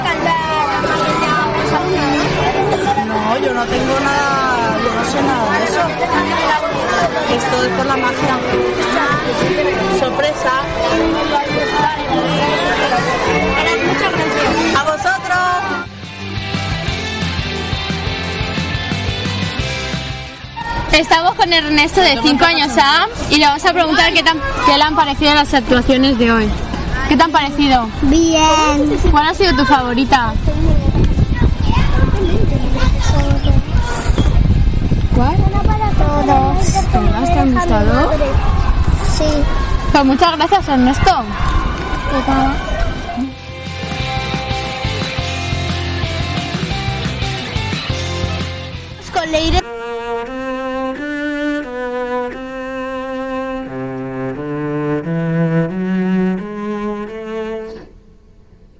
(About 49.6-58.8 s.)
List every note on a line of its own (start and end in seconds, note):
49.60 50.27 A#3
50.27 50.95 C4
50.98 51.63 D4
51.63 52.31 B3
52.33 53.66 C4
53.66 54.34 C3
54.36 55.04 D3
55.04 55.69 E3
55.69 56.37 F#3
56.39 57.07 G#3
57.07 57.75 A3